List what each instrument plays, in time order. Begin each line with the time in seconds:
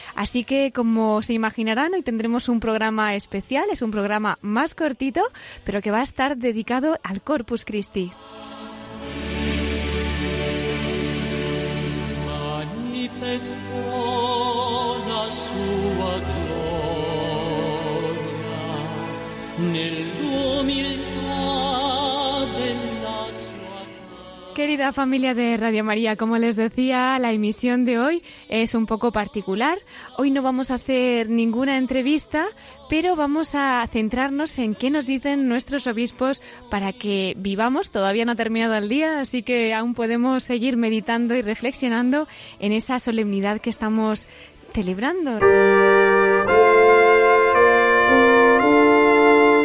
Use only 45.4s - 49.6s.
45.40 tuba G3, trombone G4, horn A#4, trumpet D5
46.45 tuba A3, trombone F4, horn C5, trumpet F5
47.53 tuba A#3, trumpet D5
48.07 tuba C4, horn A#4
48.59 tuba D4, horn A4, trumpet F5